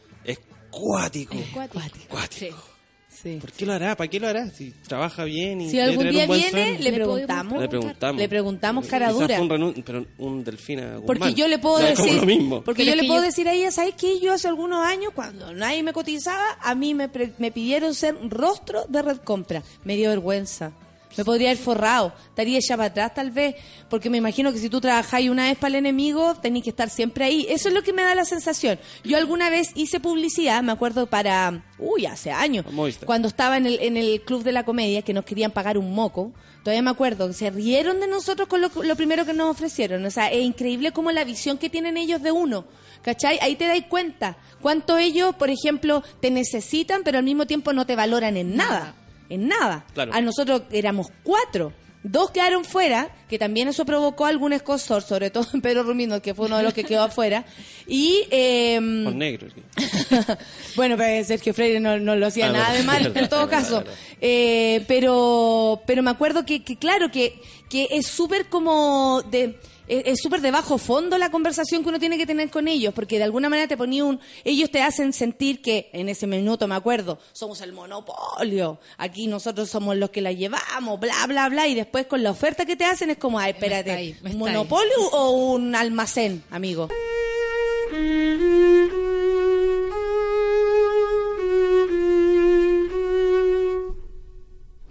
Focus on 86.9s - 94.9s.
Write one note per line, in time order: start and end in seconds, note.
86.90 87.90 A#4
87.90 88.38 D#4
88.38 88.88 F4
88.90 89.90 F#4
89.90 91.38 G#4
91.38 91.88 F#4
91.88 92.88 F4
92.90 93.90 F#4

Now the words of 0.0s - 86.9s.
es cuático. Es cuático. Cuático. Sí. Sí. ¿Por qué lo hará? ¿Para qué lo hará? Si trabaja bien y Si debe algún tener día un buen viene, sueldo. le preguntamos. Le preguntamos. Le preguntamos cara Quizás dura. fue un renun- pero un delfín a Porque yo le puedo No, es como decir, lo mismo. porque Pero yo es le que puedo yo- decir a ella, ¿sabes qué? Yo hace algunos años, cuando nadie me cotizaba, a mí me, pre- me pidieron ser rostro de Red Compra. Me dio vergüenza. Me podría haber forrado, estaría ella para atrás tal vez, porque me imagino que si tú trabajáis una vez para el enemigo, tenés que estar siempre ahí. Eso es lo que me da la sensación. Yo alguna vez hice publicidad, me acuerdo para, uy, hace años, cuando estaba en el, en el Club de la Comedia, que nos querían pagar un moco, todavía me acuerdo, que se rieron de nosotros con lo, lo primero que nos ofrecieron. O sea, es increíble como la visión que tienen ellos de uno. ¿Cachai? Ahí te dais cuenta cuánto ellos, por ejemplo, te necesitan, pero al mismo tiempo no te valoran en nada. En nada. Claro. A nosotros éramos cuatro. Dos quedaron fuera, que también eso provocó algún escosor, sobre todo en Pedro Rumino, que fue uno de los que quedó afuera. Y em, Por negro. sí. bueno, pero Sergio Freire no, no lo hacía Ah, nada de verdad, mal, en todo caso. Eh, pero, pero me acuerdo que, que claro, que, que es súper como de, es súper de bajo fondo la conversación que uno tiene que tener con ellos, porque de alguna manera te ponía un, ellos te hacen sentir que, en ese minuto me acuerdo, somos el monopolio, aquí nosotros somos los que la llevamos, bla, bla, bla, y después con la oferta que te hacen es como, ay, espérate, ahí, me ¿un está ahí. monopolio o un almacén, amigo?